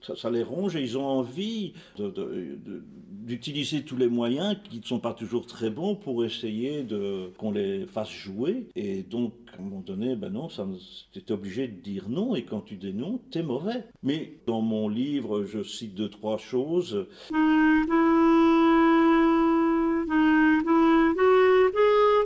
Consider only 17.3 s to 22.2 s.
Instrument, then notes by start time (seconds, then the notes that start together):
clarinet
17.30 D#4
17.87 E4
20.07 D#4
20.63 E4
21.14 F#4
21.72 G#4